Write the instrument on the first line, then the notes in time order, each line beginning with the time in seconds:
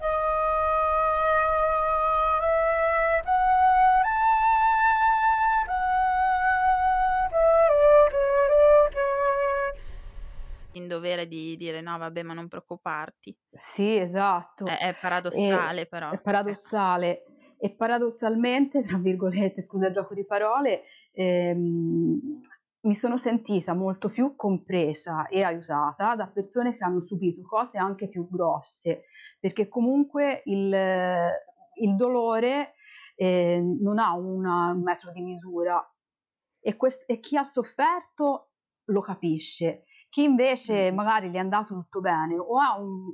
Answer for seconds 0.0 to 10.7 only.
flute
0.00 D#5
2.40 E5
3.25 F#5
4.03 A5
5.67 F#5
7.31 E5
7.68 D5
8.11 C#5
8.48 D5
8.94 C#5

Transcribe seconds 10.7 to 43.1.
in dovere di dire no, vabbè, ma non preoccuparti. Sì, esatto. È, è paradossale e, però. È paradossale. E paradossalmente, tra virgolette, scusa il gioco di parole, ehm, mi sono sentita molto più compresa e aiutata da persone che hanno subito cose anche più grosse, perché comunque il, il dolore eh, non ha una, un metro di misura e, quest- e chi ha sofferto lo capisce. Chi invece mm. magari gli è andato tutto bene o ha un,